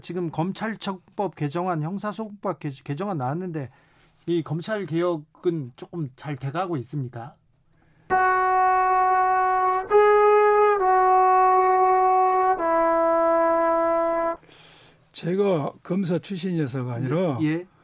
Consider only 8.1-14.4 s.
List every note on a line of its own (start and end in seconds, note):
8.10 9.86 F#4
9.90 10.79 G#4
10.79 12.58 F#4
12.58 14.36 E4